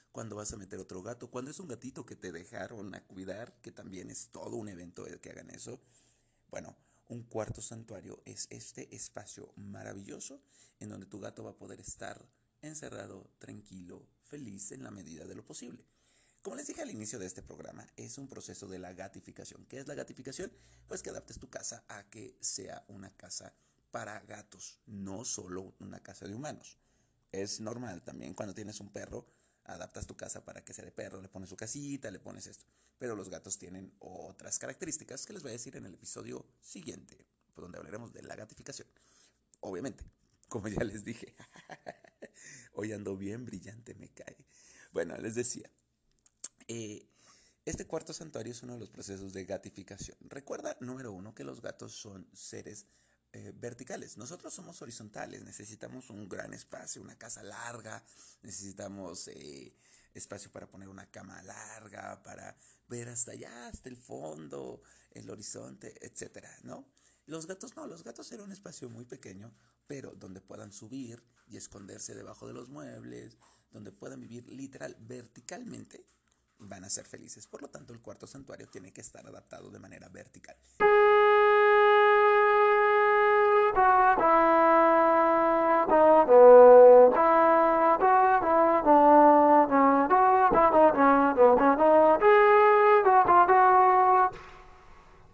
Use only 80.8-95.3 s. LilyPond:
\new Staff \with { instrumentName = "trombone" } { \time 4/4 \tempo 4 = 142 gis'1~ | gis'2. fis'4 | e'1 | dis'4 b2 e'4~ |
e'4 fis'4 e'4 d'4~ | d'4 cis'4 fis'4 e'8 dis'8 | cis'4 b8 cis'8 dis'4 gis'4~ | gis'4 fis'8 f'8 fis'2 | }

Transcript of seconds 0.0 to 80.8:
cuando vas a meter otro gato, cuando es un gatito que te dejaron a cuidar, que también es todo un evento el que hagan eso. Bueno, un cuarto santuario es este espacio maravilloso en donde tu gato va a poder estar encerrado, tranquilo, feliz en la medida de lo posible. Como les dije al inicio de este programa, es un proceso de la gatificación. ¿Qué es la gatificación? Pues que adaptes tu casa a que sea una casa para gatos, no solo una casa de humanos. Es normal también cuando tienes un perro, adaptas tu casa para que sea de perro, le pones su casita, le pones esto. Pero los gatos tienen otras características que les voy a decir en el episodio siguiente, donde hablaremos de la gatificación. Obviamente, como ya les dije, hoy ando bien brillante, me cae. Bueno, les decía, eh, este cuarto santuario es uno de los procesos de gatificación. Recuerda, número uno, que los gatos son seres eh, verticales. Nosotros somos horizontales, necesitamos un gran espacio, una casa larga, necesitamos eh, espacio para poner una cama larga, para ver hasta allá, hasta el fondo, el horizonte, etcétera, ¿no? Los gatos no, los gatos eran un espacio muy pequeño, pero donde puedan subir y esconderse debajo de los muebles, donde puedan vivir literal verticalmente, van a ser felices. Por lo tanto, el cuarto santuario tiene que estar adaptado de manera vertical.